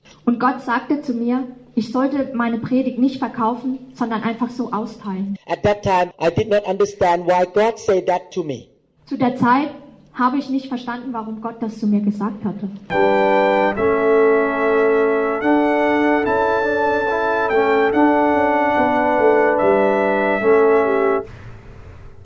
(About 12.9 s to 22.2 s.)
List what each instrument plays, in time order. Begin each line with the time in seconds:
12.90 tuba G3, trombone D4, horn B4, trumpet G5
13.75 tuba A3, trombone C#4, horn A4, trumpet E5
15.41 tuba D4, trombone D4, trumpet F#5
16.22 tuba C#4, trombone E4, trumpet A5
16.62 trombone D4
17.10 trombone E4
17.49 tuba A3, trombone C#4, trumpet G5
17.92 tuba D4, trombone D4, trumpet F#5
18.33 tuba C#4
18.75 tuba B3, horn B4
19.18 tuba A3
19.58 tuba G3, trumpet E5
20.41 tuba A3, trombone C#4, horn A4
20.83 horn G4